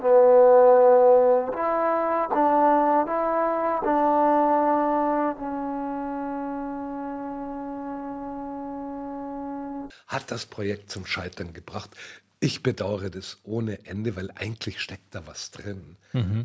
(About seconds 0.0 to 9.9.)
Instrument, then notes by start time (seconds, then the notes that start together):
trombone
0.00 B3
1.53 E4
2.34 D4
3.06 E4
3.84 D4
5.36 C#4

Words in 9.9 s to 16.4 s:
hat das Projekt zum Scheitern gebracht. Ich bedauere das ohne Ende, weil eigentlich steckt da was drin, mhm.